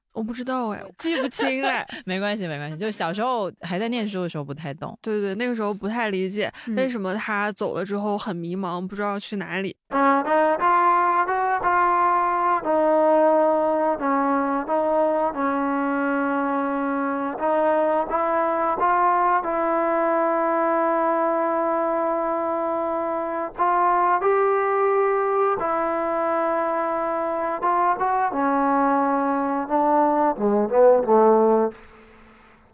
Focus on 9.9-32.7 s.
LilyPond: \new Staff \with { instrumentName = "trombone" } { \time 4/4 \tempo 4 = 88 cis'8 dis'8 f'4 fis'8 f'4. | dis'2 cis'4 dis'4 | cis'2. dis'4 | e'4 f'4 e'2~ |
e'1 | f'4 g'2 e'4~ | e'2 f'8 fis'8 cis'4~ | cis'4 d'4 gis8 b8 a4 | }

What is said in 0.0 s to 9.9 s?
我不知道哎，记不清嘞。没关系，没关系，就是小时候还在念书的时候不太懂。对对，那个时候不太理解为什么他走了之后很迷茫，不知道去哪里。